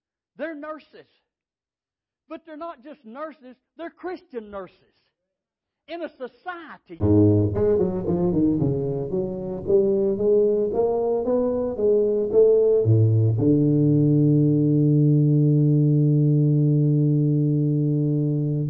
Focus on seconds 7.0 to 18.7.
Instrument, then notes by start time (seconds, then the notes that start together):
tuba
7.00 G#2
7.54 G#3
7.78 F#3
8.06 F3
8.32 D#3
8.59 C#3
9.10 F#3
9.67 G3
10.17 G#3
10.73 A#3
11.24 B3
11.76 G#3
12.32 A3
12.84 A2
13.38 D3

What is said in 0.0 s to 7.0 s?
They're nurses. But they're not just nurses, they're Christian nurses. In a society.